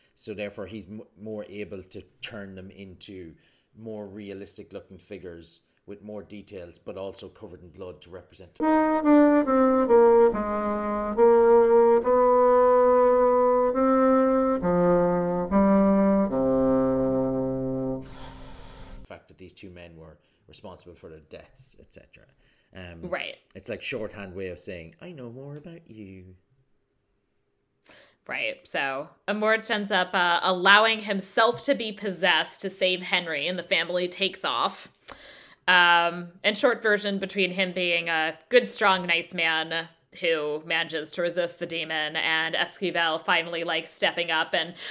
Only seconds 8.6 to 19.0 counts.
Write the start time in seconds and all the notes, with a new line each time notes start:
8.60 D#4
9.03 D4
9.45 C4
9.87 A#3
10.33 G#3
11.16 A#3
12.02 B3
13.73 C4
14.62 F3
15.50 G3
16.29 C3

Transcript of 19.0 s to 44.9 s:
fact that these two men were responsible for their deaths, etc. Um, Right. It's like shorthand way of saying, "I know more about you." Right. So Amorth ends up uh, allowing himself to be possessed to save Henry, and the family takes off. Um, in short version, between him being a good, strong, nice man who manages to resist the demon and Esquibel finally like stepping up and